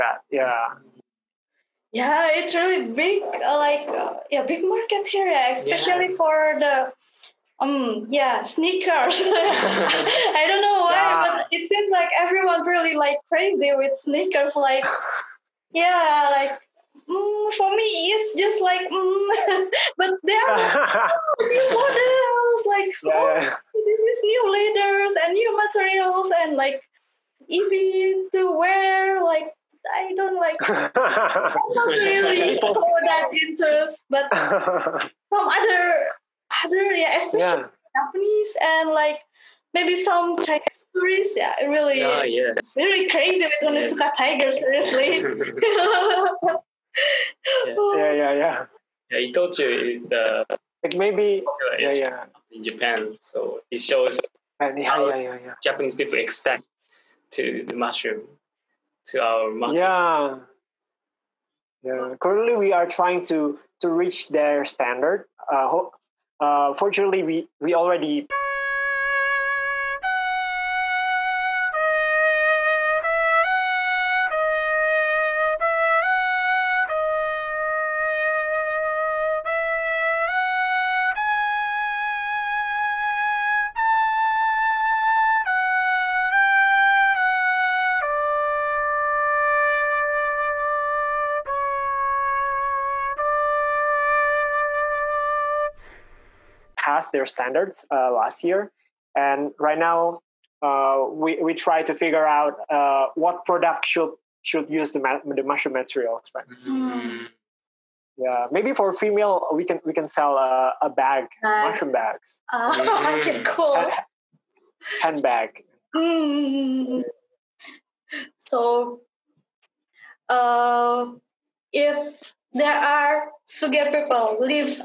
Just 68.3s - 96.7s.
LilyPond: \new Staff \with { instrumentName = "trumpet" } { \time 4/4 \tempo 4 = 70 cis''2 fis''2 | dis''4. e''8 fis''4 dis''4~ | dis''8 e''8 fis''4 dis''2~ | dis''4 e''4 fis''4 gis''4~ |
gis''2 a''2 | fis''4 g''4 fis''4 d''4~ | d''2. cis''4~ | cis''4 d''2. | }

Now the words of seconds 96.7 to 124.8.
passed their standards uh, last year, and right now uh, we we try to figure out uh, what product should should use the ma- the mushroom materials. Right. Mm-hmm. Yeah, maybe for female, we can we can sell a, a bag, mushroom bags. Uh, okay, cool. handbag. Mm. So, uh, if there are Suge people lives